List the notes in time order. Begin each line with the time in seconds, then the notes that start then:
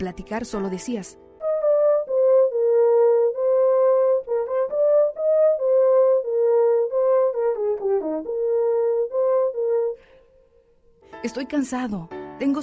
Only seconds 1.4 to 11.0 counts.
1.40 D#5
1.61 D5
2.07 C5
2.51 A#4
3.34 C5
4.27 A#4
4.47 C5
4.69 D5
5.16 D#5
5.58 C5
6.24 A#4
6.90 C5
7.34 A#4
7.55 G#4
7.80 G4
8.01 D#4
8.25 A#4
9.10 C5
9.54 A#4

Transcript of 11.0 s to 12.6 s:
estoy cansado, tengo